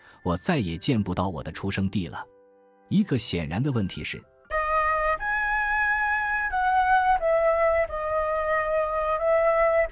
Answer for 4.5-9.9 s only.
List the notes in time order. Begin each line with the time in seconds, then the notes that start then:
4.50 D#5
5.18 G#5
6.50 F#5
7.19 E5
7.88 D#5
9.19 E5